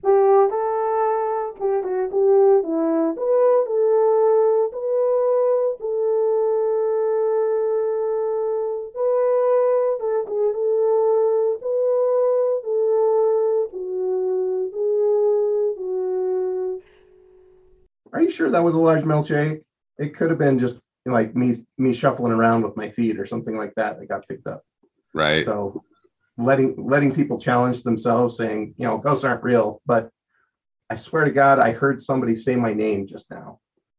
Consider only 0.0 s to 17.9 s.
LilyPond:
\new Staff \with { instrumentName = "horn" } { \time 4/4 \tempo 4 = 114 g'4 a'2 g'8 fis'8 | g'4 e'4 b'4 a'4~ | a'4 b'2 a'4~ | a'1~ |
a'4 b'2 a'8 gis'8 | a'2 b'2 | a'2 fis'2 | gis'2 fis'2 | }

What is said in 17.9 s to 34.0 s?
"Are you sure that was a large milkshake? It could have been just like me me shuffling around with my feet or something like that that got picked up." Right. So letting letting people challenge themselves, saying, you know, ghosts aren't real, but I swear to God, I heard somebody say my name just now.